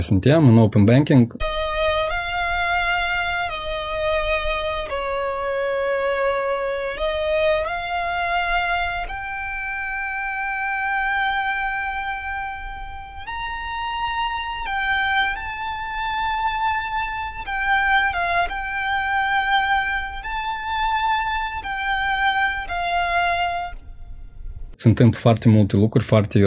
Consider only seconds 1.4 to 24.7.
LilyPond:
\new Staff \with { instrumentName = "violin" } { \time 4/4 \tempo 4 = 86 dis''4 f''2 dis''4~ | dis''4 cis''2. | dis''4 f''2 g''4~ | g''1~ |
g''4 ais''2 g''4 | a''2. g''4 | f''8 g''2~ g''8 a''4~ | a''4 g''4. f''4. | }